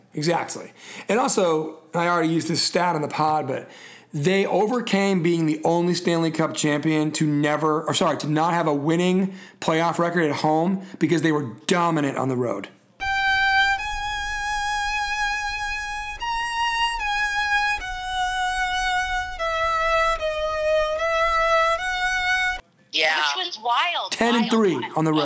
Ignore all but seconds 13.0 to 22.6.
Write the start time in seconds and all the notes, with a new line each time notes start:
13.00 G5
13.77 G#5
16.20 A#5
16.99 G#5
17.80 F#5
19.38 E5
20.19 D#5
20.98 E5
21.78 F#5